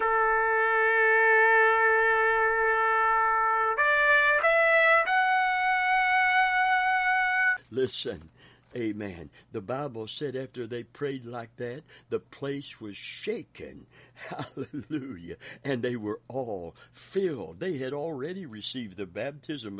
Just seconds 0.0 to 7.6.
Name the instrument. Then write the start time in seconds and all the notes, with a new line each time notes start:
trumpet
0.00 A4
3.77 D5
4.42 E5
5.06 F#5